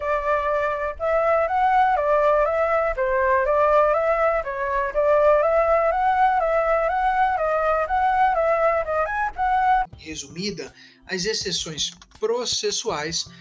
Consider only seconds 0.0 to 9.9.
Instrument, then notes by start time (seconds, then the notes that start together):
flute
0.00 D5
0.99 E5
1.47 F#5
1.96 D5
2.45 E5
2.96 C5
3.45 D5
3.93 E5
4.44 C#5
4.94 D5
5.42 E5
5.91 F#5
6.40 E5
6.89 F#5
7.37 D#5
7.87 F#5
8.35 E5
8.84 D#5
9.05 G#5
9.36 F#5